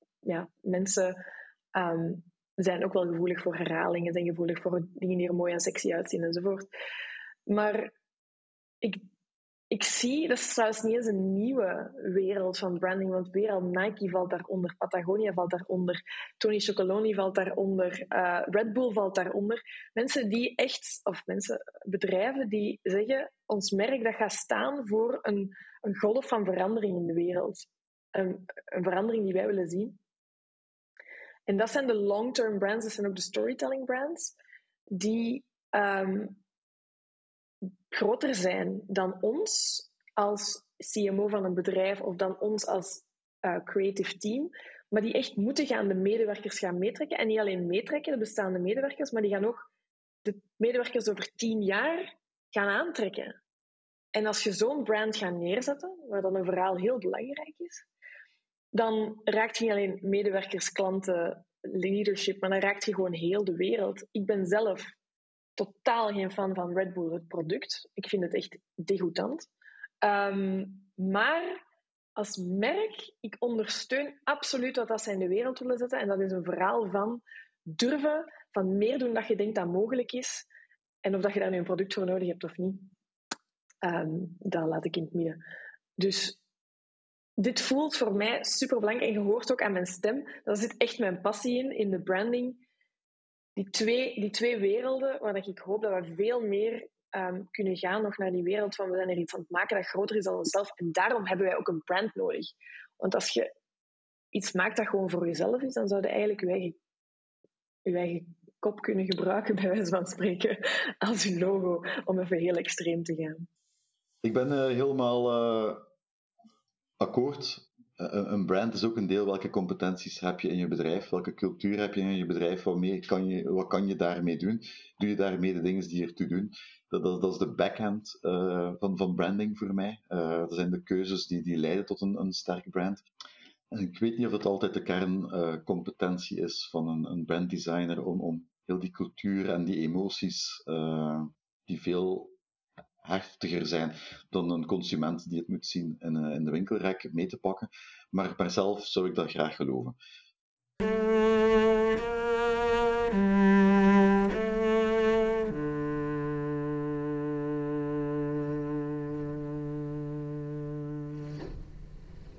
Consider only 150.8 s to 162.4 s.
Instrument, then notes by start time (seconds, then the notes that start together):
cello
150.80 A3
151.97 A#3
153.12 G3
154.33 A3
155.50 D3